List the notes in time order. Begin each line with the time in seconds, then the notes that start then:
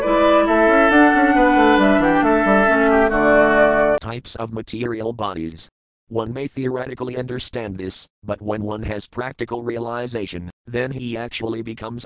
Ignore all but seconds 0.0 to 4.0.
0.00 G#3 E4 B4 D5
0.46 A3 A4 E5
0.66 C#4
0.89 D4 F#5
1.14 C#4
1.35 B3 B4
1.55 A3
1.77 G3 E5
1.98 E3 G4 F#5
2.13 G5
2.22 A3 A4 E5
2.44 G3
2.66 A3 C#4
2.90 G4
3.06 D3 A3 F#4 D5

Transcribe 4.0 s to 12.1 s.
types of material bodies. One may theoretically understand this, but when one has practical realization, then he actually becomes